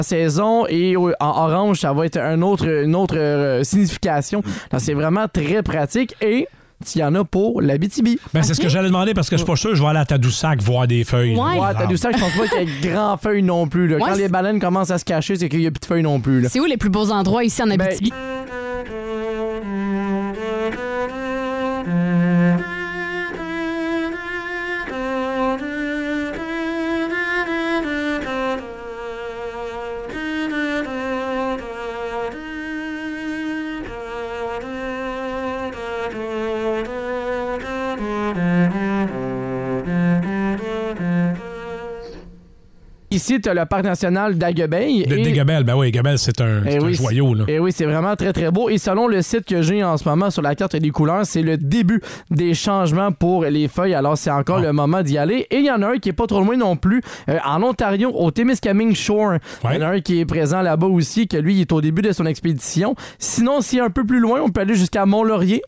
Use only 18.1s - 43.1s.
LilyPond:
\new Staff \with { instrumentName = "cello" } { \time 4/4 \tempo 4 = 80 c'8 b8 a4 g4 a8 b8 | c'4 f4 f'4 e'4 | f'4 c'4 d'4 e'4 | f'8 e'8 d'8 c'8 ais2 |
dis'8 d'8 c'4 ais4 dis'4~ | dis'4 ais4 c'4. ais8 | a4 b4 c'8 gis8 f8 g8 | c4 f8 g8 a8 f8 ais4 | }